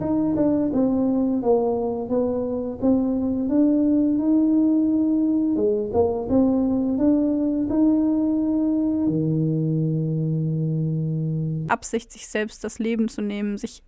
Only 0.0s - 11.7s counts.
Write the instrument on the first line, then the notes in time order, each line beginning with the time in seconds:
tuba
0.00 D#4
0.36 D4
0.73 C4
1.42 A#3
2.09 B3
2.81 C4
3.48 D4
4.18 D#4
5.56 G#3
5.93 A#3
6.29 C4
6.98 D4
7.69 D#4
9.07 D#3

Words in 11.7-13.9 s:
Absicht, sich selbst das Leben zu nehmen, sich